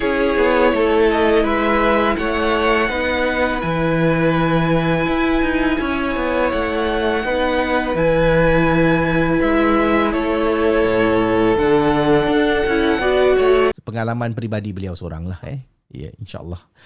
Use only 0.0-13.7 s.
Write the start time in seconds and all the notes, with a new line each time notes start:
0.00 C#4 E4 G#4 C#5
0.37 B3
0.72 A3 A4
1.10 D#5
1.43 G#3 B4 E5
2.16 A3 C#5 F#5
2.89 B3 D#4 B4
3.61 E3 E4 G#5
5.07 E4
5.41 D#4
5.80 C#4 C#5
6.16 B3
6.51 A3 F#5
7.24 B3 D#4 B4
7.94 E3 E4 G#5
9.41 G#3 E5
10.12 A3 A4 C#5
10.84 A2
11.57 D3 D4 F#5
12.27 D4
12.66 C#4 E4
12.98 B3 F#4 D5
13.36 A3 C#5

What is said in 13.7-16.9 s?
pengalaman peribadi beliau seorang lah eh. Ya, yeah, insyaAllah.